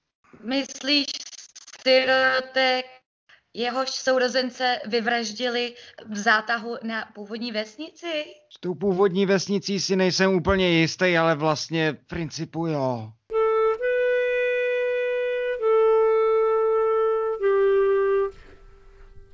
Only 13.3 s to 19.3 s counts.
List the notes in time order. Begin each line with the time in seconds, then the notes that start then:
13.30 A4
13.79 B4
15.59 A4
17.40 G4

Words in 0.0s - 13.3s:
Myslíš sirotek, jehož sourozence vyvraždili v zátahu na původní vesnici? S tou původní vesnicí si nejsem úplně jistý, ale vlastně v principu jo.